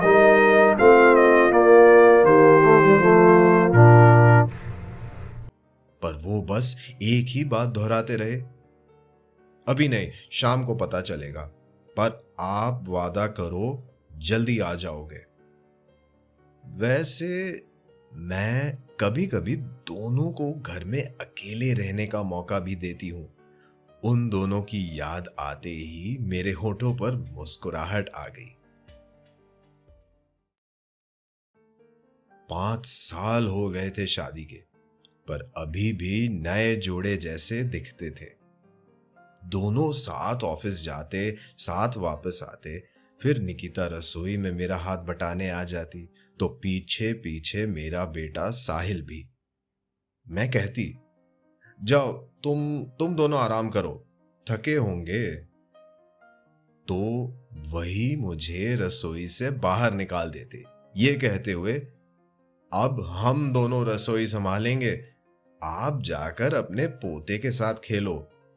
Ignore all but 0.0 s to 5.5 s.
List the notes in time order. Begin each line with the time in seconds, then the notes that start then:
0.00 G3 D#4 A#4 D#5
0.77 A3 C4 F4 F5
1.15 D#5
1.50 A#3 D5
2.23 D#3 G4 C5
2.63 A3
2.82 G3
2.99 F3 A3 F4
3.72 A#2 D4 A#4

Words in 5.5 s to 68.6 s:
पर वो बस एक ही बात दोहराते रहे। अभी नहीं, शाम को पता चलेगा, पर आप वादा करो, जल्दी आ जाओगे। वैसे मैं कभी कभी दोनों को घर में अकेले रहने का मौका भी देती हूँ। उन दोनों की याद आते ही मेरे होठों पर मुस्कुराहट आ गई। पाँच साल हो गए थे शादी के, पर अभी भी नए जोड़े जैसे दिखते थे। दोनों साथ ऑफ़िस जाते, साथ वापस आते, फिर निकिता रसोई में मेरा हाथ बटाने आ जाती तो पीछे पीछे मेरा बेटा साहिल भी। मैं कहती जाओ, तुम तुम दोनों आराम करो। थके होंगे। तो वही मुझे रसोई से बाहर निकाल देते। ये कहते हुए, अब हम दोनों रसोई संभालेंगे। आप जाकर अपने पोते के साथ खेलो।